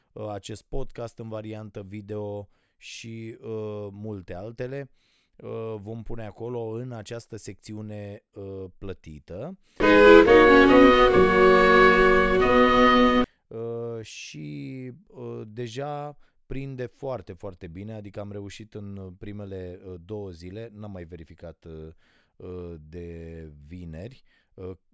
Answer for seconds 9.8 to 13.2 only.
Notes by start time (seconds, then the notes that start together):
9.80 G#3 D#4 G#4 B4
10.06 E4
10.25 A#3 D#4 F#4 C#5
10.47 C#4
10.67 B3 D#5
10.91 B3
11.10 F#3 A#3 C#5
12.40 B3 D#5